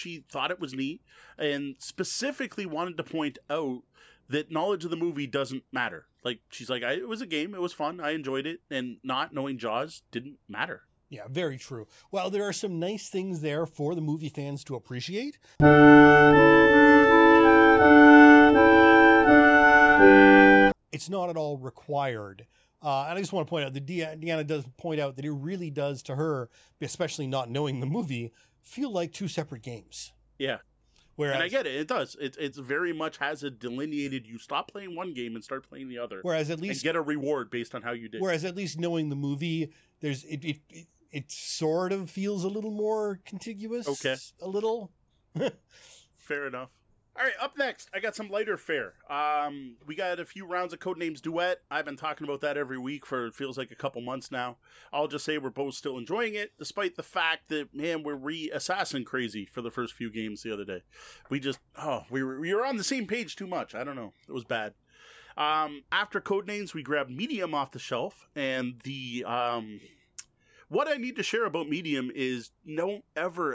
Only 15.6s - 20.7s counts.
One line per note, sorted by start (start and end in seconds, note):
15.60 16.33 D4
15.60 19.99 A4
15.60 16.32 F#5
16.32 17.80 C#4
16.32 16.69 E4
16.32 17.41 A5
16.69 17.05 D4
17.07 17.78 E4
17.42 17.78 G5
17.78 18.51 D4
17.78 18.52 D4
17.78 18.51 F#5
18.52 19.25 C#4
18.52 19.24 E4
18.52 19.24 G5
19.24 20.71 D4
19.24 19.98 D4
19.24 19.97 F#5
19.97 20.71 G3
19.97 20.72 B4
19.97 20.71 G5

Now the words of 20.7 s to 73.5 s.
It's not at all required. Uh, and I just want to point out that Deanna does point out that it really does to her, especially not knowing the movie, feel like two separate games. Yeah. Whereas, and I get it; it does. It it's very much has a delineated. You stop playing one game and start playing the other. Whereas at least and get a reward based on how you did. Whereas at least knowing the movie, there's it it, it, it sort of feels a little more contiguous. Okay. A little. Fair enough. All right, up next, I got some lighter fare. Um, we got a few rounds of Codenames Duet. I've been talking about that every week for feels like a couple months now. I'll just say we're both still enjoying it, despite the fact that man, we're re-assassin crazy for the first few games the other day. We just oh, we were we were on the same page too much. I don't know, it was bad. Um, after Codenames, we grabbed Medium off the shelf, and the um, what I need to share about Medium is don't ever